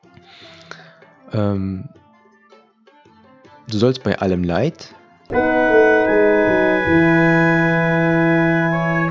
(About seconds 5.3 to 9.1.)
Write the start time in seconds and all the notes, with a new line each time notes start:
5.30 B3 D#4 B4 F#5
5.69 A3
6.06 G#3 G#5
6.47 F#3
6.83 E3 E4
8.72 C#5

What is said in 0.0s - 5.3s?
Ähm, du sollst bei allem Leid,